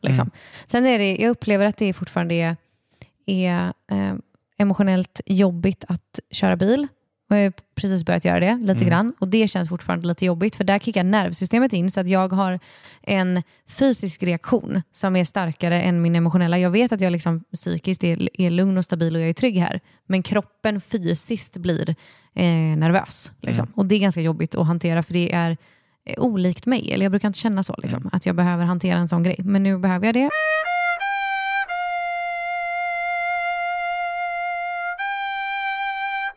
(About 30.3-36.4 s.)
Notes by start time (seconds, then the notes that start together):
30.30 D#5
30.64 F5
30.99 G5
31.68 F5
34.98 G5